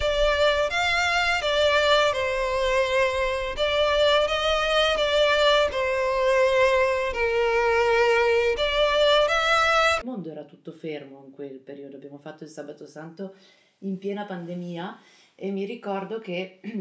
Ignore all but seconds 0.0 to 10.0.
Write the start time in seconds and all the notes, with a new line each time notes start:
0.00 D5
0.69 F5
1.41 D5
2.12 C5
3.56 D5
4.27 D#5
4.96 D5
5.71 C5
7.13 A#4
8.57 D5
9.28 E5